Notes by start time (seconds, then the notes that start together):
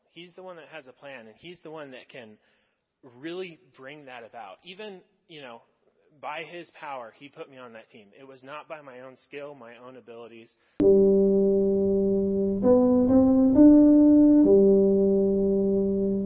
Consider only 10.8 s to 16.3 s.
10.80 G3
12.62 B3
13.08 C4
13.54 D4
14.44 G3